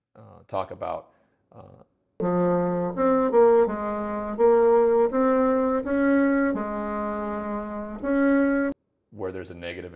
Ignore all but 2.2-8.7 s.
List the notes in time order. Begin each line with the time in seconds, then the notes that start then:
2.20 F3
2.95 C4
3.31 A#3
3.66 G#3
4.37 A#3
5.10 C4
5.84 C#4
6.54 G#3
8.02 C#4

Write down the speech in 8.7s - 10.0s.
where there's a negative